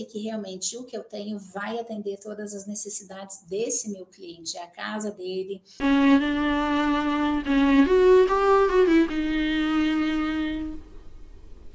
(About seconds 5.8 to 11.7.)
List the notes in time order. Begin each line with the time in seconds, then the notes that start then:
5.80 C#4
6.19 D4
7.45 C#4
7.86 F#4
8.28 G4
8.69 F#4
8.87 E4
9.09 D#4